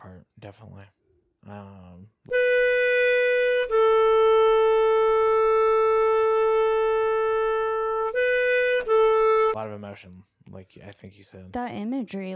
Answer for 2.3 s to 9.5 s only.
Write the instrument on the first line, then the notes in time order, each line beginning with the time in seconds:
clarinet
2.30 B4
3.69 A4
8.13 B4
8.86 A4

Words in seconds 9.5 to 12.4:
lot of emotion, like I think you said. That imagery,